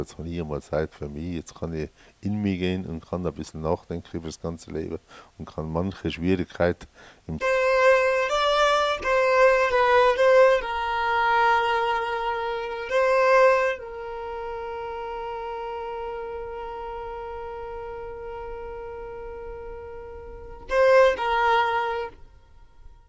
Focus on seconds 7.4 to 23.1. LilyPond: \new Staff \with { instrumentName = "violin" } { \time 4/4 \tempo 4 = 131 c''2 d''4. c''8~ | c''4 b'4 c''4 ais'4~ | ais'1 | c''2 ais'2~ |
ais'1~ | ais'1~ | ais'1~ | ais'4 c''4 ais'2 | }